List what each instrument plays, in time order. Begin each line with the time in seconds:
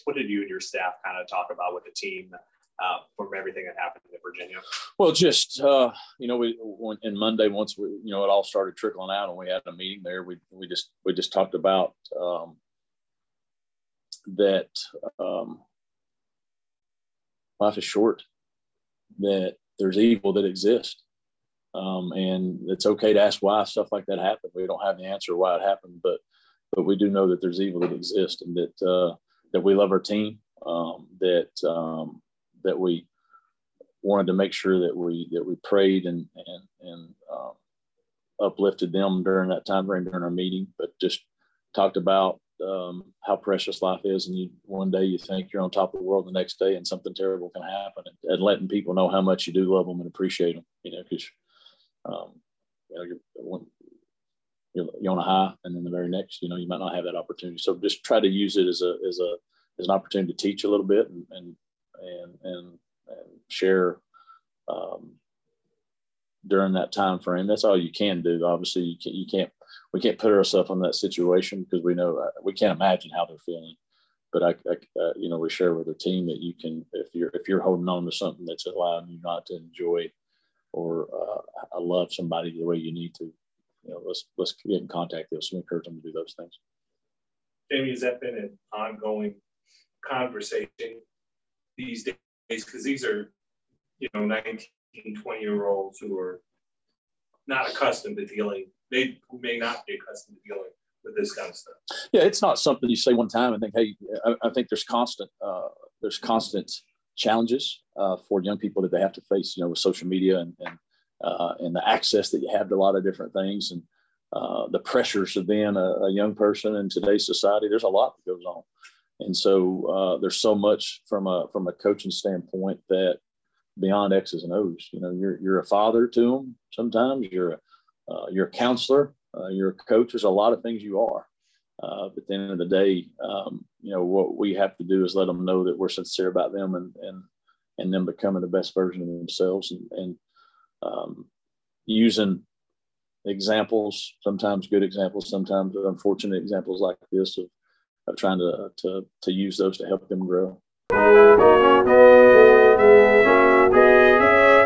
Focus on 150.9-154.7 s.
150.90 tuba G#3, horn G#4, trumpet B4
150.96 trombone D#4
151.14 trombone E4
151.37 tuba A#3, trombone D#4, horn F#4, trumpet C#5
151.60 trombone C#4
151.84 tuba B3, trombone B3, trumpet D#5
152.32 tuba A3
152.77 tuba G#3, horn G#4, trumpet E5
153.23 tuba A#3, trombone C#4, horn F#4
153.72 tuba B3, trombone G#4, trumpet D#5
154.19 tuba C#4, horn C#5, trumpet E5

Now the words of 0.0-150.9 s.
What did you and your staff kind of talk about with the team uh, from everything that happened in Virginia? Well, just uh, you know, we when, in Monday once we you know it all started trickling out and we had a meeting there. We we just we just talked about um, that um, life is short, that there's evil that exists. Um, and it's okay to ask why stuff like that happened. We don't have the answer why it happened, but but we do know that there's evil that exists and that uh, that we love our team, um, that um, that we wanted to make sure that we that we prayed and and and um, uplifted them during that time frame during our meeting, but just talked about um, how precious life is, and you one day you think you're on top of the world, the next day, and something terrible can happen, and, and letting people know how much you do love them and appreciate them, you know, because um, you know you're, you're, you're on a high, and then the very next, you know, you might not have that opportunity. So just try to use it as a as a as an opportunity to teach a little bit and, and and and and share um, during that time frame. That's all you can do. Obviously, you can't, you can't we can't put ourselves in that situation because we know uh, we can't imagine how they're feeling. But I, I uh, you know, we share with the team that you can if you're if you're holding on to something that's allowing you not to enjoy or uh, love somebody the way you need to, you know, let's let's get in contact with them. encourage them to do those things. Jamey, has that been an ongoing conversation these days because these are, you know, 19, 20 year olds who are not accustomed to dealing, they may not be accustomed to dealing with this kind of stuff. Yeah, it's not something you say one time and think, hey, I, I think there's constant, uh, there's constant challenges uh, for young people that they have to face, you know, with social media and, and, uh, and the access that you have to a lot of different things and uh, the pressures of being a, a, young person in today's society. There's a lot that goes on. And so uh, there's so much from a from a coaching standpoint that beyond X's and O's. You know, you're you're a father to them. Sometimes you're a uh, you're a counselor. Uh, you're a coach. There's a lot of things you are. Uh, but at the end of the day, um, you know what we have to do is let them know that we're sincere about them and and and them becoming the best version of themselves and, and um, using examples, sometimes good examples, sometimes unfortunate examples like this of of trying to to to use those to help them grow.